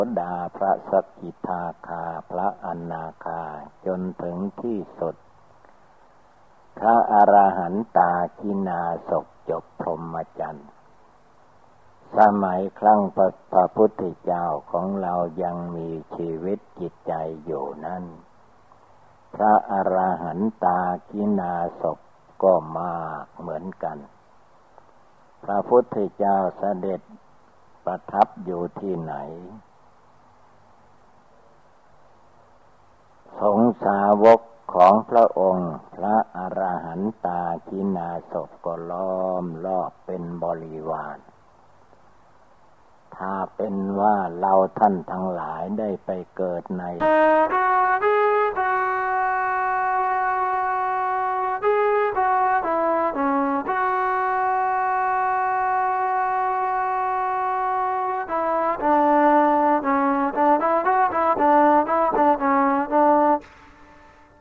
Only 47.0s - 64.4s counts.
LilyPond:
\new Staff \with { instrumentName = "trombone" } { \time 4/4 \tempo 4 = 117 dis'4 fis'4 gis'4 fis'4~ | fis'1~ | fis'4 gis'4 fis'4 e'4 | cis'4 fis'2.~ |
fis'1~ | fis'2 e'4 d'4~ | d'4 cis'4 d'8 e'8 fis'8 e'8 | d'4 e'8 d'8 cis'4 d'4 | }